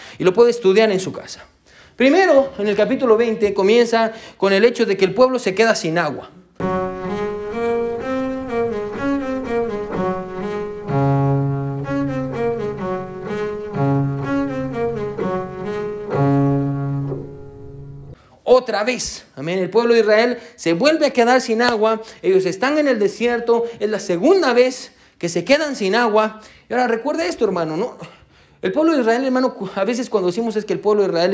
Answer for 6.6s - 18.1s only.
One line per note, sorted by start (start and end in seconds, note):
6.60 7.07 F#3
7.07 7.52 G#3
7.52 8.00 A#3
8.01 8.48 C4
8.48 8.70 A#3
8.70 8.94 G#3
8.97 9.20 C#4
9.20 9.44 C4
9.46 9.68 A#3
9.68 9.92 G#3
9.95 10.41 F#3
10.41 10.89 G#3
10.89 11.84 C#3
11.84 12.07 C#4
12.07 12.31 C4
12.35 12.58 A#3
12.58 12.78 G#3
12.78 13.26 F#3
13.28 13.75 G#3
13.75 14.23 C#3
14.24 14.48 C#4
14.48 14.72 C4
14.72 14.95 A#3
14.95 15.19 G#3
15.21 15.64 F#3
15.64 16.12 G#3
16.13 17.09 C#3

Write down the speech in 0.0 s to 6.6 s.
Y lo puede estudiar en su casa. Primero, en el capítulo 20 comienza con el hecho de que el pueblo se queda sin agua.